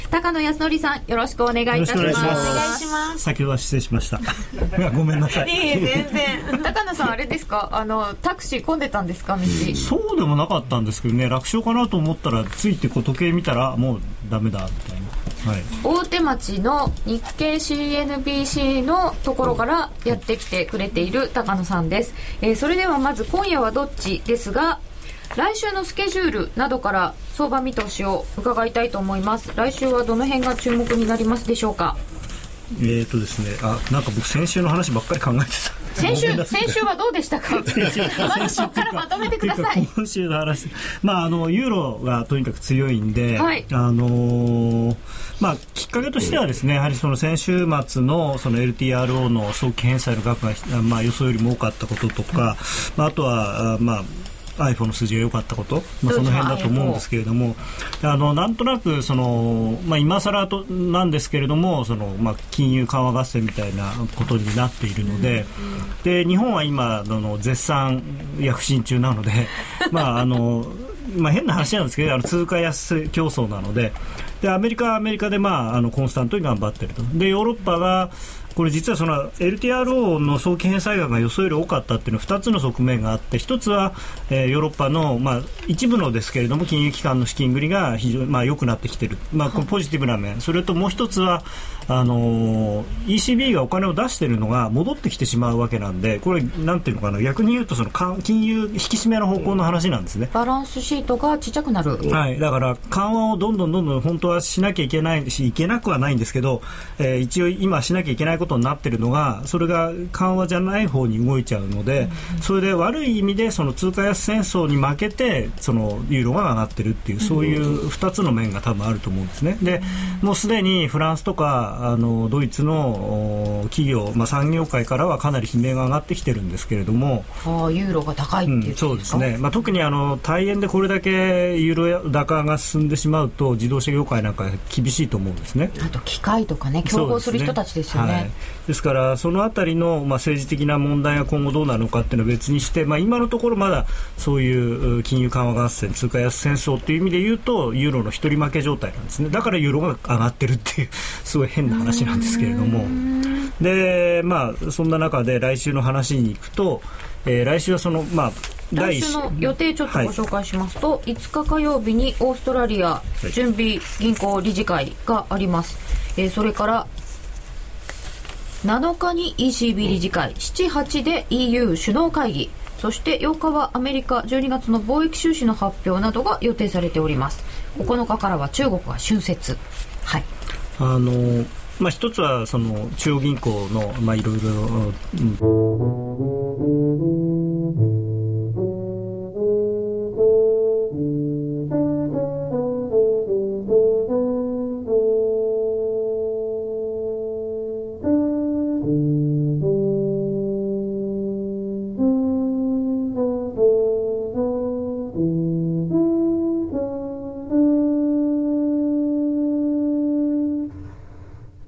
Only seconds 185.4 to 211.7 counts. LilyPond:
\new Staff \with { instrumentName = "tuba" } { \time 4/4 \tempo 4 = 76 a,8 b,8 cis8 d8 e4 a,4 | fis4 gis4 a4 d4 | d'8 cis'8 b8 a8 g8 a8 b4 | a1 |
d'4 d4 g2~ | g4 c'4. b8 a4 | b4 e4 e'4 cis'4 | d'1 | }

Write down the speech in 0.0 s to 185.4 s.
高野康則さんよろしくお願いいたします。お願いします。先ほどは失礼しました。ごめんなさい。いい全然。高野さんあれですか？あのタクシー混んでたんですか？道そうでもなかったんですけどね。楽勝かなと思ったらついてこう時計見たらもうダメだみたい なはい、大手町の日経 CNBC のところからやってきてくれている高野さんです、えー、それではまず今夜はどっちですが 来週のスケジュールなどから相場見通しを伺いたいと思います。来週はどの辺が注目になりますでしょうか？えっ、ー、とですね。あなんか僕先週の話ばっかり考えてた先週、先週はどうでしたか？まずそこからまとめてください。今週の話。まあ、あの、ユーロがとにかく強いんで、はい、あのー、まあ、きっかけとしてはですね、やはりその先週末のその LTRO の早期返済の額が、まあ、予想よりも多かったこととか、まあ、あとは、まあ、iPhone の数字が良かったこと、まあ、その辺だと思うんですけれども、あのなんとなくその、まあ、今更となんですけれどもその、まあ、金融緩和合戦みたいなことになっているので,、で日本は今の絶賛躍進中なので、まああのまあ、変な話なんですけどあの通貨安競争なので。でアメリカはアメリカで、まあ、あのコンスタントに頑張っていると。でヨーロッパが これ実はその LTRO の早期返済額が予想より多かったっていうのは2つの側面があって1つは、えー、ヨーロッパの、まあ、一部のですけれども金融機関の資金繰りが非常に、まあ、良くなってきている、まあ、このポジティブな面。それともう1つは あのー、ECB がお金を出しているのが戻ってきてしまうわけなんでこれなんていうのかな。逆に言うとその金融引き締めの方向の話なんですね。バランスシートがちっちゃくなる、はい、だから緩和をどんどんどんどん本当はしなきゃいけないしいけなくはないんですけど、えー、一応今しなきゃいけないことになっているのがそれが緩和じゃない方に動いちゃうので、うん、それで悪い意味でその通貨安戦争に負けてそのユーロが上がってるっていうそういう2つの面が多分あると思うんですね。でもうすでにフランスとかあのドイツの企業、まあ、産業界からはかなり悲鳴が上がってきてるんですけれどもあユーロが高いっていう、うん、そうですね、まあ、特にあの大円でこれだけユーロ高が進んでしまうと自動車業界なんか厳しいと思うんですね。あと機械とかね競合する人たちですよね。です、からそのあたりの、まあ、政治的な問題が今後どうなるのかっていうのは別にして、まあ、今のところまだそういう金融緩和合戦通貨安戦争っていう意味で言うとユーロの一人負け状態なんですね。だからユーロが上がってるっていうすごい変な話なんですけれども。でまあそんな中で来週の話に行くと、えー、来週はそのまあ 来週の予定ちょっとご紹介しますと、はい、5日火曜日にオーストラリア準備銀行理事会があります、えー、それから 7日に ECB 理事会、7、8で EU 首脳会議、そして8日はアメリカ12月の貿易収支の発表などが予定されております。9日からは中国が春節。はい。あのまあ、一つはその中央銀行の、まあ、いろいろ、